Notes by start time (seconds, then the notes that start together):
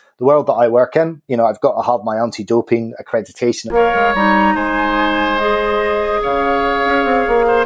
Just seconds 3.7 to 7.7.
3.70 A#3 A#4 C#5 F5
3.94 G#3
4.14 G3 D#4 A#5
4.54 G#3 C5 G#5
5.38 G#4 D#5
6.21 C#3 C#5 F5
6.85 C#4
7.04 C4
7.27 A#3
7.47 C5